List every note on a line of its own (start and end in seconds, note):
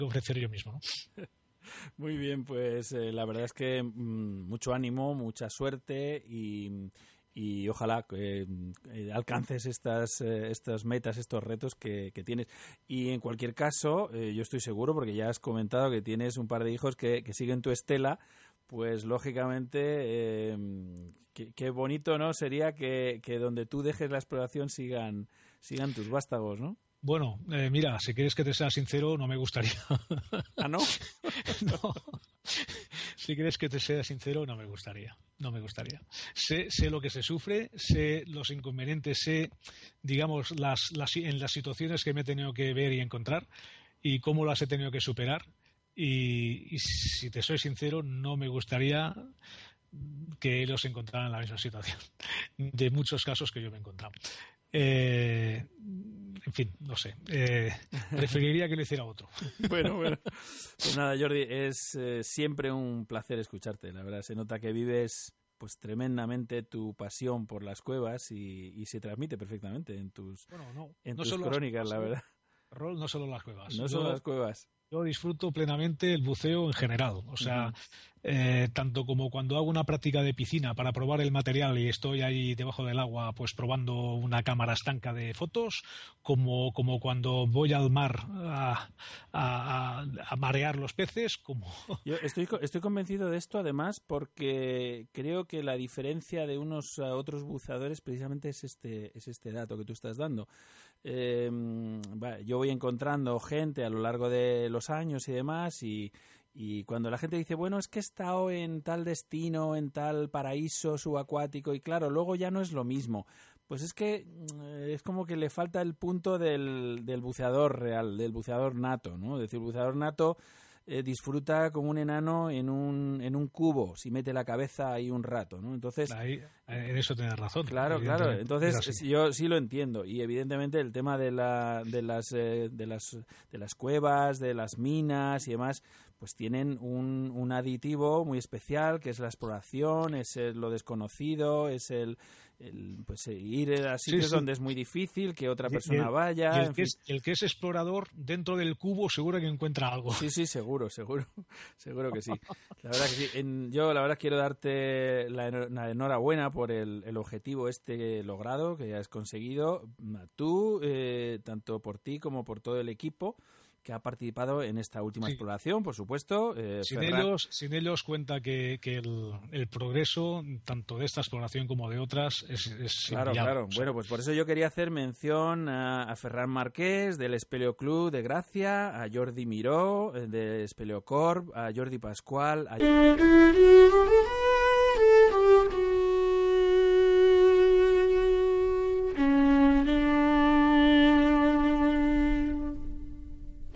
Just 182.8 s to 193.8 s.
182.80 183.16 D4
183.18 183.54 E4
183.54 183.90 F#4
183.90 184.07 G4
184.07 184.25 A4
184.25 184.96 B4
184.96 185.30 A4
185.30 185.67 G4
185.71 189.15 F#4
189.15 189.85 C#4
189.85 192.74 D4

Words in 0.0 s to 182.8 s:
que ofrecer yo mismo. Muy bien, pues eh, la verdad es que mm, mucho ánimo, mucha suerte y, y ojalá que eh, alcances estas, eh, estas metas, estos retos que, tienes. Y en cualquier caso, yo estoy seguro, porque ya has comentado que tienes un par de hijos que, que siguen tu estela, pues lógicamente qué, bonito no sería que, que donde tú dejes la exploración sigan, sigan tus vástagos, ¿no? Bueno, eh, mira, si quieres que te sea sincero, no me gustaría. ¿Ah, no? no. Si quieres que te sea sincero, no me gustaría. No me gustaría. Sé, sé lo que se sufre, sé los inconvenientes, sé, digamos, las, las, en las situaciones que me he tenido que ver y encontrar y cómo las he tenido que superar. Y, y si te soy sincero, no me gustaría que ellos se encontraran en la misma situación de muchos casos que yo me he encontrado. Eh, en fin, no sé. Eh, preferiría que lo hiciera otro. Bueno, bueno. Pues nada, Jordi, es eh, siempre un placer escucharte. La verdad, se nota que vives pues tremendamente tu pasión por las cuevas y, y se transmite perfectamente en tus, Bueno, no, en no tus las crónicas, la verdad. Rol, no solo las cuevas. No Yo- solo las cuevas. Yo disfruto plenamente el buceo en general. O sea, eh, tanto como cuando hago una práctica de piscina para probar el material y estoy ahí debajo del agua, pues probando una cámara estanca de fotos, como, como cuando voy al mar a, a- a- a marear los peces, como. Yo estoy, estoy convencido de esto, además, porque creo que la diferencia de unos a otros buceadores precisamente es este, es este dato que tú estás dando. Eh, va, yo voy encontrando gente a lo largo de los años y demás, y, y cuando la gente dice, bueno, es que he estado en tal destino, en tal paraíso subacuático, y claro, luego ya no es lo mismo. Pues es que mm, es como que le falta el punto del, del buceador real, del buceador nato, ¿no? Es decir, el buceador nato eh, disfruta como un enano en un, en un cubo, si mete la cabeza ahí un rato, ¿no? Entonces, Ahí, en eso tienes razón. Claro, claro. Entonces yo sí lo entiendo y evidentemente el tema de la, de las eh, de las de las cuevas, de las minas y demás, pues tienen un, un aditivo muy especial que es la exploración, es el- lo desconocido, es el, el, pues eh, ir a sitios sí. donde es muy difícil que otra y persona el- vaya. y el, en que fin. es, el que es explorador dentro del cubo seguro que encuentra algo. Sí, sí, seguro, seguro, seguro que sí. La verdad que sí. En- yo, la verdad, quiero darte la, enho- la enhorabuena por el, el objetivo este logrado que has conseguido. Tú, eh, tanto por ti como por todo el equipo que ha participado en esta última Sí. exploración, por supuesto. eh, Sin Ferran- ellos, sin ellos cuenta que, que el, el progreso, tanto de esta exploración como de otras, es, es Claro, inviable. claro. O sea, Bueno, pues por eso yo quería hacer mención a, a Ferran Marqués del Espeleo Club de Gracia, a Jordi Miró eh, de Espeleo Corp, a Jordi Pascual, a